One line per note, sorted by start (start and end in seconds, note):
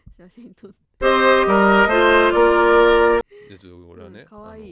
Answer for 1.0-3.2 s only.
1.01 1.45 C4
1.01 1.90 G4
1.01 1.46 C5
1.01 2.31 D#5
1.47 1.86 G3
1.47 1.88 A#4
1.86 2.31 A3
1.86 3.21 F4
1.86 2.33 C5
2.31 3.21 A#3
2.31 3.21 A#4
2.31 3.20 D5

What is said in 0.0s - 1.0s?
写真と